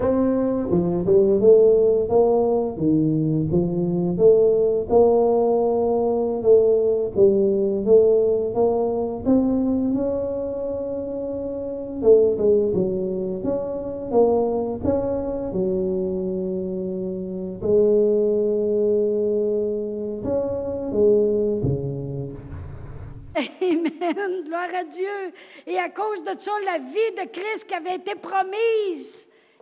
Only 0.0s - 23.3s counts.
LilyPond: \new Staff \with { instrumentName = "tuba" } { \time 4/4 \tempo 4 = 86 c'4 f8 g8 a4 ais4 | dis4 f4 a4 ais4~ | ais4~ ais16 a4 g4 a8.~ | a16 ais4 c'4 cis'4.~ cis'16~ |
cis'4~ cis'16 a8 gis8 fis4 cis'8.~ | cis'16 ais4 cis'4 fis4.~ fis16~ | fis4~ fis16 gis2~ gis8.~ | gis4 cis'4 gis4 cis4 | }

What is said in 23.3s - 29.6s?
Amen, gloire à Dieu. Et à cause de ça, la vie de Christ qui avait été promise